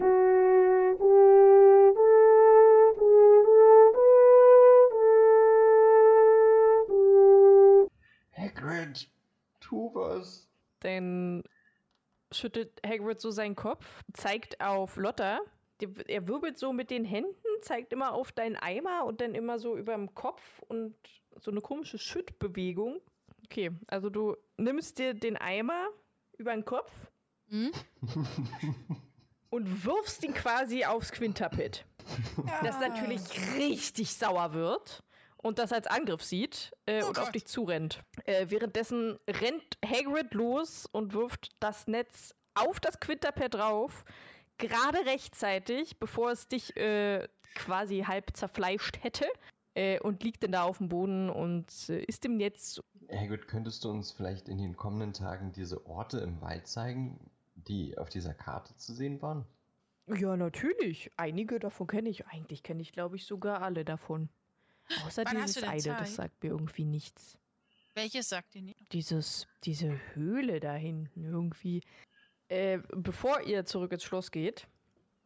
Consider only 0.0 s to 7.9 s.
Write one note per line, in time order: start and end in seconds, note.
0.00 0.98 F#4
1.00 1.95 G4
1.95 2.94 A4
2.97 3.43 G#4
3.43 3.93 A4
3.93 4.90 B4
4.90 6.87 A4
6.89 7.87 G4